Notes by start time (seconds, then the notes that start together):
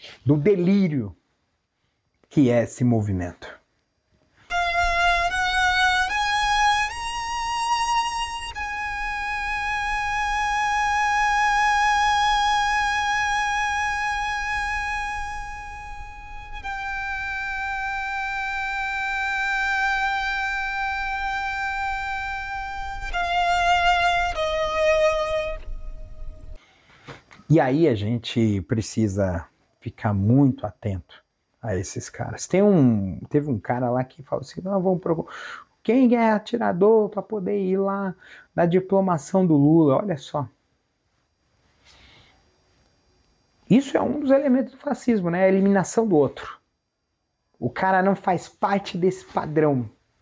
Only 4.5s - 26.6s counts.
4.50 F5
5.30 F#5
6.09 G#5
6.89 A#5
8.55 G#5
16.62 G5
23.13 F5
24.35 D#5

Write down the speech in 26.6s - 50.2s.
E aí a gente precisa ficar muito atento a esses caras. Tem um, teve um cara lá que falou assim: não, vamos. Quem é atirador para poder ir lá na diplomação do Lula? Olha só. Isso é um dos elementos do fascismo, né? A eliminação do outro. O cara não faz parte desse padrão.